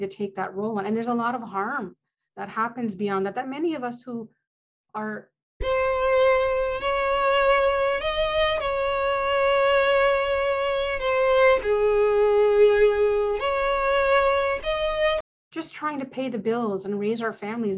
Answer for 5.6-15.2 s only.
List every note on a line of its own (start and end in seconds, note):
5.62 6.81 C5
6.81 8.01 C#5
8.01 8.60 D#5
8.60 10.99 C#5
10.99 11.59 C5
11.62 13.39 G#4
13.39 14.59 C#5
14.63 15.21 D#5